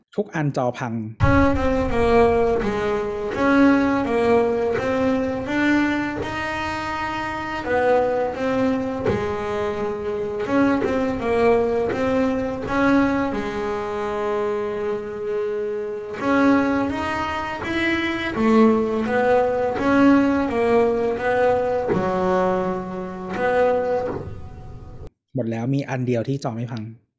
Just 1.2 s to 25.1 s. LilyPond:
\new Staff \with { instrumentName = "double bass" } { \time 4/4 \tempo 4 = 84 cis'8 c'8 ais4 gis4 cis'4 | ais4 c'4 d'4 dis'4~ | dis'4 b4 c'4 gis4~ | gis4 cis'8 c'8 ais4 c'4 |
cis'4 gis2.~ | gis4 cis'4 dis'4 e'4 | a4 b4 cis'4 ais4 | b4 fis2 b4 | }